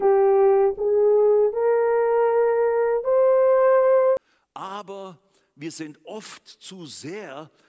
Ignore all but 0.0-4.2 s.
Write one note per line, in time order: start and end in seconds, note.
0.00 0.75 G4
0.77 1.52 G#4
1.52 3.04 A#4
3.04 4.17 C5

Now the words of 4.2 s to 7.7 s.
Aber wir sind oft zu sehr